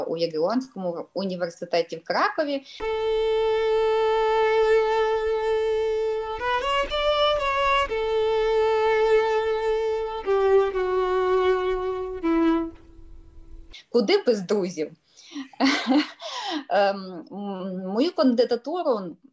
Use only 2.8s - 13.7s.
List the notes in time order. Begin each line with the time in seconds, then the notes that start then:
2.80 A4
6.39 B4
6.61 C#5
6.90 D5
7.38 C#5
7.88 A4
10.25 G4
10.73 F#4
12.21 E4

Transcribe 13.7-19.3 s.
куди без друзів. Ем, мою кандидатуру,